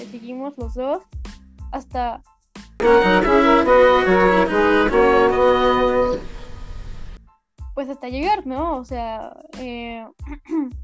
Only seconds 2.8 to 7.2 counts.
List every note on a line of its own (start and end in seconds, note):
2.80 3.01 A#3
2.80 3.01 C#4
2.80 3.23 A#4
2.80 3.22 F#5
3.01 3.24 F#3
3.01 3.22 D#4
3.22 3.63 C#4
3.22 3.66 E4
3.22 3.43 G#4
3.22 3.64 E5
3.43 3.63 A#4
3.63 4.04 B3
3.63 4.28 F#4
3.63 4.06 B4
3.63 4.05 D#5
4.05 4.47 F#3
4.05 4.49 A#4
4.05 4.46 C#5
4.29 4.46 E4
4.46 4.91 G#3
4.46 4.87 D#4
4.46 4.88 G#4
4.46 4.90 B4
4.88 5.32 A#3
4.88 5.29 C#4
4.88 6.12 F#4
4.88 5.30 C#5
5.29 6.12 B3
5.29 6.17 B3
5.29 6.13 D#5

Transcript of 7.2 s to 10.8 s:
pues, hasta llegar, ¿no? O sea, eh,